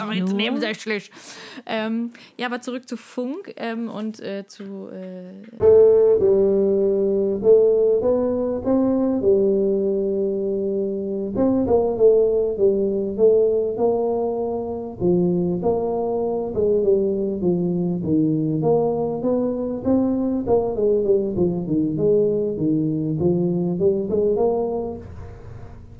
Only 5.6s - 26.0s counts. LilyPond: \new Staff \with { instrumentName = "tuba" } { \time 4/4 \tempo 4 = 99 a4 g2 a4 | b4 c'4 g2~ | g4. c'8 ais8 a4 g8~ | g8 a4 ais2 f8~ |
f8 ais4. gis8 g4 f8~ | f8 dis4 ais4 b4 c'8~ | c'8 ais8 gis8 g8 f8 dis8 gis4 | dis4 f4 g8 gis8 ais4 | }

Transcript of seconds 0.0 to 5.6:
Sorry, jetzt nebensächlich. Ähm, ja, aber zurück zu Funk ähm, und äh, zu äh,